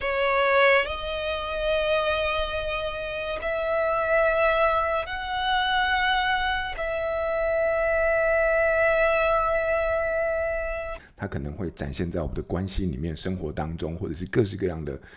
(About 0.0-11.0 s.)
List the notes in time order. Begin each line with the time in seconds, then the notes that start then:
0.00 C#5
0.85 D#5
3.41 E5
5.06 F#5
6.77 E5